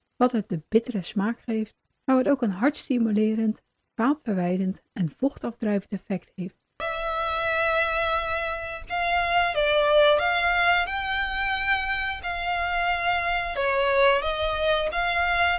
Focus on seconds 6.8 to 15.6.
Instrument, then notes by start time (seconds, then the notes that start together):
violin
6.80 E5
8.89 F5
9.55 D5
10.19 F5
10.86 G5
12.23 F5
13.55 C#5
14.21 D#5
14.91 F5